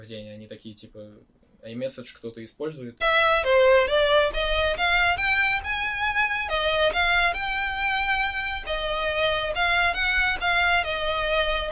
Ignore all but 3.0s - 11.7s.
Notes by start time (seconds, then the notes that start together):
3.01 E5
3.44 C5
3.87 D5
4.33 D#5
4.77 F5
5.17 G5
5.63 G#5
6.48 D#5
6.92 F5
7.33 G5
8.66 D#5
9.55 F5
9.93 F#5
10.41 F5
10.84 D#5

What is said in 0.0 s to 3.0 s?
день, они такие, типа, iMessage кто-то использует